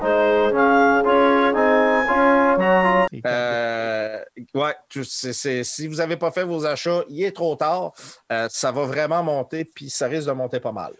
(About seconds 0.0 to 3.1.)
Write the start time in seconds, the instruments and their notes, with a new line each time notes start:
0.00 bassoon G#3, trombone D#4, horn G#4, clarinet C5
0.51 bassoon C#3, trombone C#4, clarinet F5
1.04 bassoon C#4, trombone F4, clarinet C#5
1.53 bassoon C4, trombone D#4, clarinet G#5
2.06 bassoon C#4, trombone F4, horn C#5
2.56 bassoon F#3, trombone F#4, clarinet A#5
2.84 trombone F4